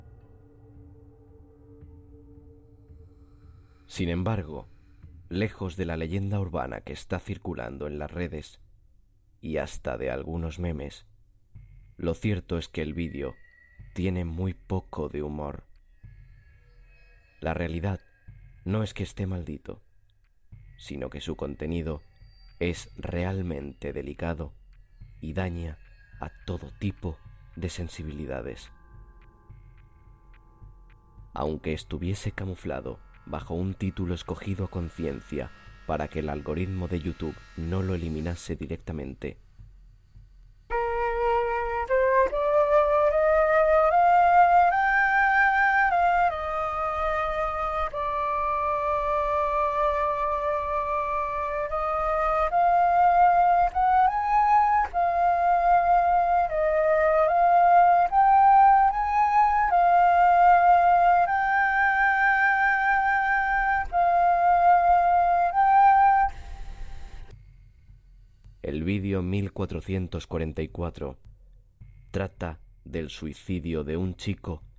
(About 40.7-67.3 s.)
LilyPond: \new Staff \with { instrumentName = "flute" } { \time 4/4 \tempo 4 = 75 ais'4. c''8 d''4 dis''4 | f''4 g''4. f''8 dis''4~ | dis''4 d''2.~ | d''4.~ d''16 dis''4 f''4~ f''16~ |
f''16 fis''8 gis''4 f''2 dis''16~ | dis''8. f''4 g''4 gis''4 f''16~ | f''4.~ f''16 g''2~ g''16~ | g''4 f''2 g''4 | }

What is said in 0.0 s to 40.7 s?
Sin embargo, lejos de la leyenda urbana que está circulando en las redes y hasta de algunos memes, lo cierto es que el vídeo tiene muy poco de humor. La realidad no es que esté maldito, sino que su contenido es realmente delicado y daña a todo tipo de sensibilidades. Aunque estuviese camuflado bajo un título escogido a conciencia para que el algoritmo de YouTube no lo eliminase directamente,